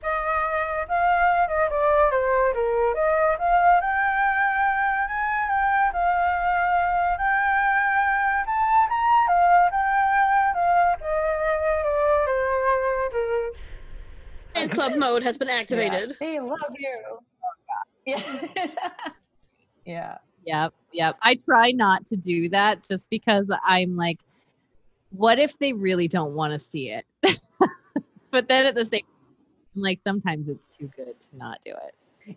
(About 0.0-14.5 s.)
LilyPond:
\new Staff \with { instrumentName = "flute" } { \time 4/4 \tempo 4 = 142 dis''2 f''4. dis''8 | d''4 c''4 ais'4 dis''4 | f''4 g''2. | gis''4 g''4 f''2~ |
f''4 g''2. | a''4 ais''4 f''4 g''4~ | g''4 f''4 dis''2 | d''4 c''2 ais'4 | }